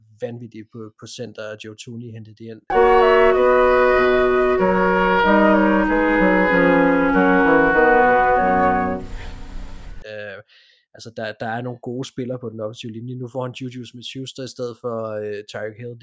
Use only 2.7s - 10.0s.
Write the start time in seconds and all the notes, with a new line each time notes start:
2.70 A#3 F#4 C#5 F#5
3.01 E5
3.32 B3 B4 D#5
3.95 B2
4.58 F#3 A#4 C#5
5.23 G3 D#4 D#5
5.54 C#5
5.88 G#3 G#4 B4
6.19 F#3
6.48 F3 C#4
7.11 F#3 F#4 A#4
7.43 E3
7.72 D#3 B3 B4
8.08 B2
8.36 F#2 C#5